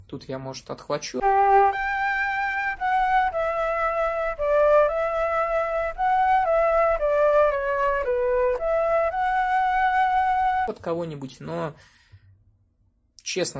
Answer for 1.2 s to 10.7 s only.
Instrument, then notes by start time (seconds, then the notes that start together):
flute
1.21 G4
1.71 G5
2.78 F#5
3.31 E5
4.37 D5
4.88 E5
5.95 F#5
6.45 E5
6.99 D5
7.51 C#5
8.04 B4
8.58 E5
9.10 F#5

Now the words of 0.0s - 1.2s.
Тут я, может, отхвачу